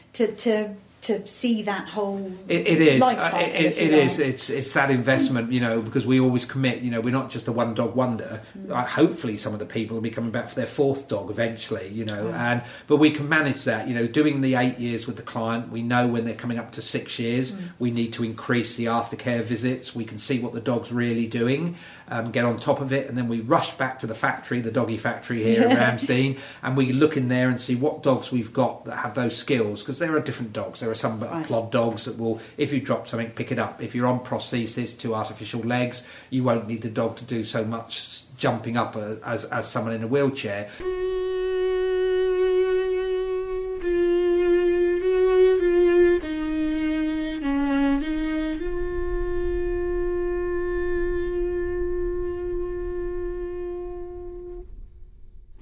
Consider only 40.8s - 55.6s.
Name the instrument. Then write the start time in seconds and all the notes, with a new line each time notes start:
viola
40.80 F#4
43.81 F4
45.01 F#4
45.59 F4
46.22 D#4
47.42 C#4
48.01 D#4
48.59 F4